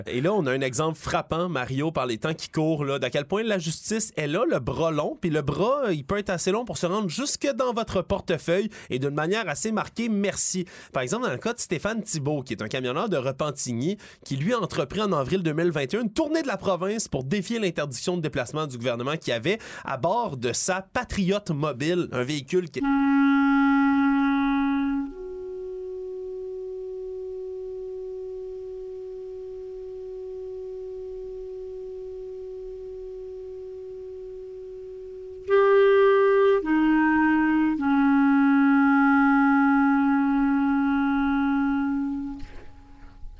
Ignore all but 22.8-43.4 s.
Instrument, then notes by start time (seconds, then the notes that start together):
clarinet
22.80 C#4
25.07 F#4
35.47 G4
36.62 D#4
37.77 C#4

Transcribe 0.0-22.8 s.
Et là, on a un exemple frappant, Mario, par les temps qui courent, là, d'à quel point la justice est là, le bras long, puis le bras, euh, il peut être assez long pour se rendre jusque dans votre portefeuille et d'une manière assez marquée, merci. Par exemple, dans le cas de Stéphane Thibault, qui est un camionneur de Repentigny, qui lui a entrepris en avril 2021 une tournée de la province pour défier l'interdiction de déplacement du gouvernement qui avait à bord de sa Patriote mobile, un véhicule qui